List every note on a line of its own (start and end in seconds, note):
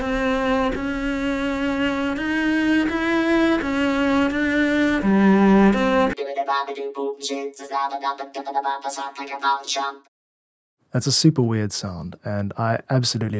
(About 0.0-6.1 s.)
0.00 0.71 C4
0.75 2.16 C#4
2.16 2.88 D#4
2.89 3.60 E4
3.61 4.30 C#4
4.30 5.02 D4
5.02 5.73 G3
5.73 6.09 C4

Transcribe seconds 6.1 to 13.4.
doo, the babby doo, boom, shit, a dump, dip in the bump, sound like a bounce jump. That's a super weird sound, and I absolutely